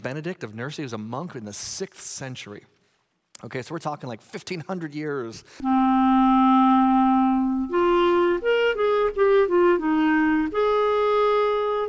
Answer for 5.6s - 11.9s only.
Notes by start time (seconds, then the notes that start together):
5.60 C4
7.69 F4
8.41 A#4
8.75 G#4
9.15 G4
9.48 F4
9.78 D#4
10.51 G#4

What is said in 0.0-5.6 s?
Benedict of Nursia. He was a monk in the sixth century. Okay, so we're talking like 1,500 years